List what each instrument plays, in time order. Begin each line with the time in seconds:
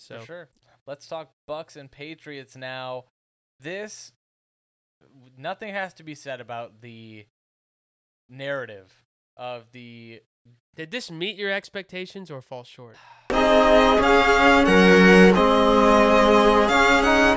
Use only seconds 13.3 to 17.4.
13.30 cello C4, trombone D#4, viola G#4, violin D#5
13.97 trombone C#4, cello C#4, violin F5
14.65 cello F#3, viola A#4, violin F#5
15.34 cello G#3, trombone C4, viola G#4, violin D#5
16.68 cello C#4, trombone C#4, violin F5
17.01 trombone D#4, violin F#5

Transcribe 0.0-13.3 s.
So for sure. Let's talk Bucks and Patriots now. This nothing has to be said about the narrative of the did this meet your expectations or fall short?